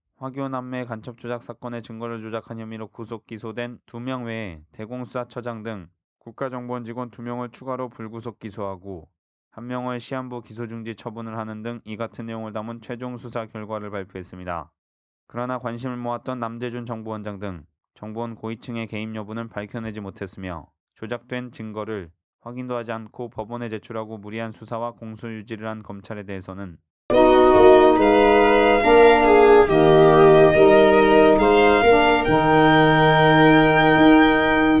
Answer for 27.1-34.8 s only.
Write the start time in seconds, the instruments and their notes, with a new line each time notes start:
27.10 tuba B3, saxophone D#4, viola F#4, violin D#5
27.54 tuba A#3
27.96 tuba G#3, viola B4, violin F5
28.80 tuba A#3, saxophone D4, viola A#4
29.24 viola G#4
29.67 tuba D#3, saxophone A#3, viola G4, violin D#5
30.54 tuba G3, saxophone D#4, viola A#4
31.38 tuba G#3, viola C5, violin F5
31.82 tuba A#3, saxophone D4, viola A#4
32.24 tuba D#3, saxophone D#4, violin G5
33.96 tuba D#4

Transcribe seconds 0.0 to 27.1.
화교 남매 간첩 조작 사건의 증거를 조작한 혐의로 구속 기소된 2명 외에 대공수사처장 등 국가정보원 직원 2명을 추가로 불구속 기소하고 1명을 시한부 기소중지 처분을 하는 등 이 같은 내용을 담은 최종 수사 결과를 발표했습니다. 그러나 관심을 모았던 남재준 정보원장 등 정보원 고위층의 개입 여부는 밝혀내지 못했으며 조작된 증거를 확인도 하지 않고 법원에 제출하고 무리한 수사와 공소 유지를 한 검찰에 대해서는